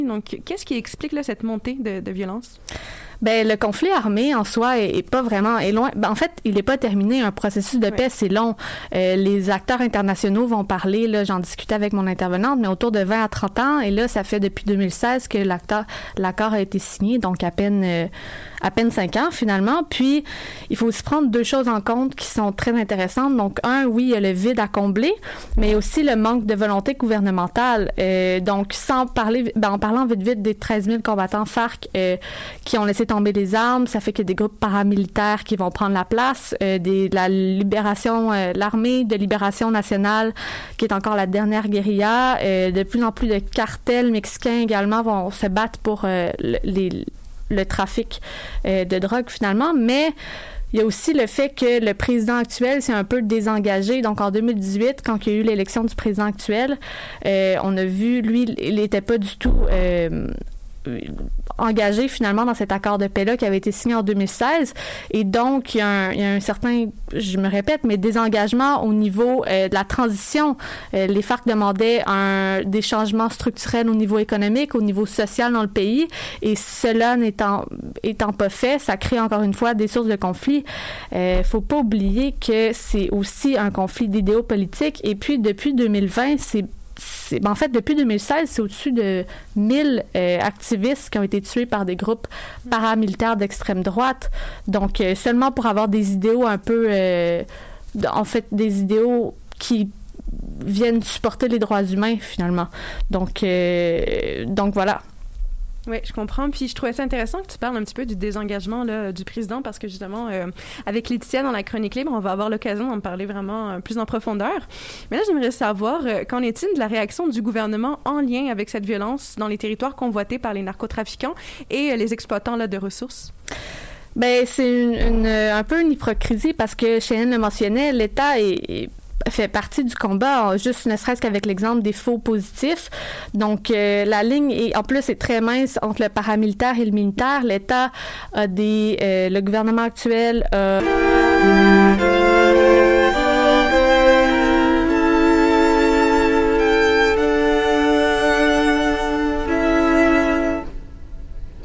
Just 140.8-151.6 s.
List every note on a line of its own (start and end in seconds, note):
140.80 141.38 A#3
140.80 141.95 E4
140.80 141.97 G4
140.80 141.98 G5
141.41 141.98 G3
141.97 143.11 A3
141.97 143.14 F4
141.97 143.12 C5
141.97 142.54 F5
142.54 144.85 G5
143.11 143.69 B3
143.11 143.69 D4
143.11 143.70 D5
143.69 144.84 C4
143.69 147.15 E4
143.69 144.28 C5
144.30 144.87 A#4
144.84 147.15 C#4
144.84 150.64 A4
144.84 146.58 A5
146.58 147.16 G5
147.15 149.45 D4
147.15 149.46 D4
147.15 149.48 F#5
149.45 150.61 C#4
149.45 150.62 E4
149.45 150.64 E5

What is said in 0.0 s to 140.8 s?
Donc, qu'est-ce qui explique là, cette montée de, de violence? Ben, le conflit armé en soi est, est pas vraiment est loin. Ben, en fait, il n'est pas terminé. Un processus de paix, c'est long. Euh, les acteurs internationaux vont parler. Là, j'en discutais avec mon intervenante, mais autour de 20 à 30 ans. Et là, ça fait depuis 2016 que l'accord a été signé, donc à peine, à peine cinq finalement. Puis, il faut aussi prendre deux choses en compte qui sont très intéressantes. Donc, un, oui, il y a le vide à combler, mais aussi le manque de volonté gouvernementale. Euh, donc, sans parler, ben, en parlant vite vite des 13 000 combattants FARC euh, qui ont laissé tomber les armes, ça fait qu'il y a des groupes paramilitaires qui vont prendre la place, euh, la libération, l'armée de libération nationale qui est encore la dernière guérilla. De plus en plus de cartels mexicains également vont se battre pour le, les, le trafic euh, de drogue finalement, mais il y a aussi le fait que le président actuel s'est un peu désengagé. Donc en 2018, quand il y a eu l'élection du président actuel, euh, on a vu, lui, il n'était pas du tout euh, engagé finalement dans cet accord de paix-là qui avait été signé en 2016. Et donc, il y, a un, certain, je me répète, mais désengagement au niveau euh, de la transition. Euh, les FARC demandaient un, des changements structurels au niveau économique, au niveau social dans le pays. Et cela n'étant étant pas fait, ça crée encore une fois des sources de conflit. Euh, faut pas oublier que c'est aussi un conflit d'idéaux politiques. Et puis, depuis 2020, c'est c'est- ben, en fait, depuis 2016, c'est au-dessus de 1000 euh, activistes qui ont été tués par des groupes paramilitaires d'extrême droite. Donc, euh, seulement pour avoir des idéaux un peu, euh, en fait, des idéaux qui viennent supporter les droits humains, finalement. Donc, donc voilà. Oui, je comprends. Puis je trouvais ça intéressant que tu parles un petit peu du désengagement là, du président parce que justement, euh, avec Laetitia dans la chronique libre, on va avoir l'occasion d'en parler vraiment euh, plus en profondeur. Mais là, j'aimerais savoir, euh, qu'en est-il de la réaction du gouvernement en lien avec cette violence dans les territoires convoités par les narcotrafiquants et les exploitants là, de ressources? Ben c'est un peu une hypocrisie parce que Cheyenne le mentionnait, l'État est fait partie du combat, juste ne serait-ce qu'avec l'exemple des faux positifs. Donc, euh, la ligne est, en plus, est très mince entre le paramilitaire et le militaire. L'État a des, euh, le gouvernement actuel a